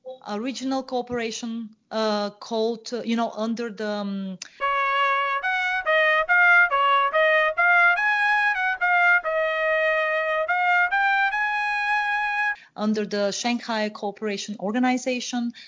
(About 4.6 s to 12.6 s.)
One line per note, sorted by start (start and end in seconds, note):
4.60 5.42 C#5
5.42 5.84 F#5
5.85 6.27 D#5
6.28 6.70 F5
6.70 7.12 C#5
7.12 7.54 D#5
7.56 7.95 F5
7.95 8.55 G#5
8.55 8.76 F#5
8.80 9.22 F5
9.24 10.47 D#5
10.47 10.89 F5
10.90 11.31 G5
11.31 12.55 G#5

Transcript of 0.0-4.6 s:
a regional cooperation uh, called, uh, you know, under the um,